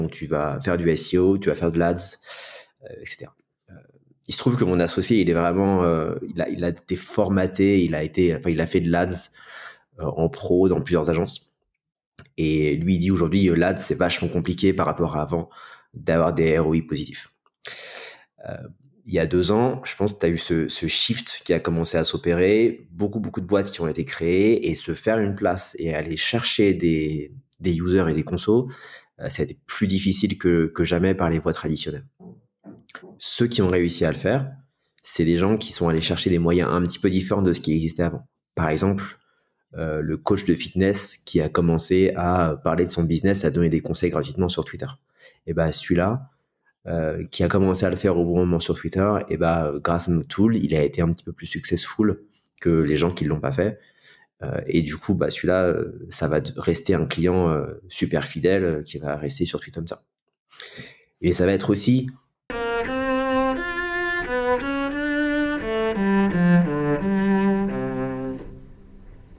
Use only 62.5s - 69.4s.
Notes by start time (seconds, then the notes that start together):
62.50 A#3
62.87 C4
63.56 F4
64.26 B3
64.61 C#4
64.91 D4
65.61 A3
65.95 G3
66.32 F3
66.65 D3
67.00 G3
67.67 C3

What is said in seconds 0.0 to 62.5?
Donc tu vas faire du SEO, tu vas faire de l'ads, etc il se trouve que mon associé, il est vraiment, euh, il a, été formaté, il a été, enfin, il a fait de l'ads euh, en pro dans plusieurs agences. Et lui, il dit aujourd'hui, l'ads, c'est vachement compliqué par rapport à avant d'avoir des ROI positifs. Euh, il y a deux ans, je pense que tu as eu ce, shift qui a commencé à s'opérer, beaucoup, beaucoup de boîtes qui ont été créées et se faire une place et aller chercher des, users et des consos, euh, ça a été plus difficile que, que jamais par les voies traditionnelles. Ceux qui ont réussi à le faire, c'est des gens qui sont allés chercher des moyens un petit peu différents de ce qui existait avant. Par exemple, euh, le coach de fitness qui a commencé à parler de son business, à donner des conseils gratuitement sur Twitter. Et ben celui-là, euh, qui a commencé à le faire au bon moment sur Twitter, et ben grâce à notre tool, il a été un petit peu plus successful que les gens qui l'ont pas fait. Euh, et du coup, bah, celui-là, ça va rester un client super fidèle qui va rester sur Twitter. Et ça va être aussi